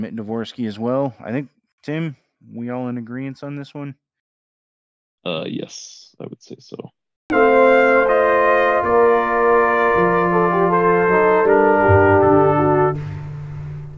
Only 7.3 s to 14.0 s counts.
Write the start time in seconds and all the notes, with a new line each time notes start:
7.30 A3 C4 C5 F5
8.07 F4 D#5
8.82 A#3 A#4 D5
9.96 F3
10.31 A4
10.51 G4
10.69 A4 C5
11.08 F#3 D#4
11.43 G3 D4 A#4
11.80 G4
11.87 G2
12.21 D3 A4
12.58 F#4